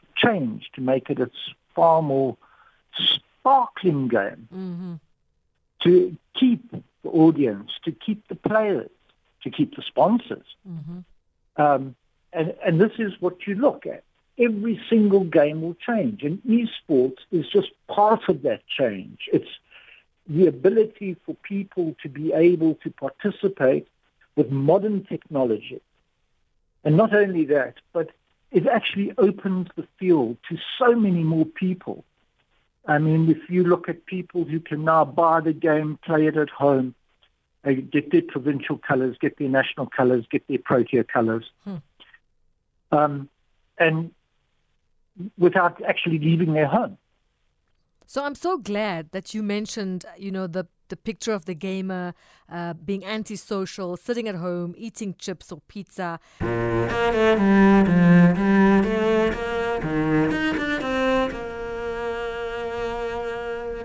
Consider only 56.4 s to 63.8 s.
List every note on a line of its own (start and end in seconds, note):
56.41 56.90 A#2
56.90 57.13 A#3
57.13 57.37 A3
57.37 57.85 G3
57.86 58.35 F3
58.36 58.83 G3
58.83 59.32 A3
59.32 59.81 A#3
59.83 60.31 D#3
60.31 60.55 D#4
60.57 60.81 D4
60.81 61.30 C4
61.30 63.85 A#3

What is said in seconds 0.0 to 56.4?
changed to make it a far more sparkling game. Mm-hmm. To keep the audience, to keep the players, to keep the sponsors. Mm-hmm. Um, and, and this is what you look at. Every single game will change, and esports is just part of that change. It's the ability for people to be able to participate with modern technology. And not only that, but it actually opens the field to so many more people. I mean, if you look at people who can now buy the game, play it at home, uh, get their provincial colours, get their national colours, get their Protea colours, hmm. um, and without actually leaving their home. So I'm so glad that you mentioned, you know, the the picture of the gamer uh, being antisocial, sitting at home, eating chips or pizza,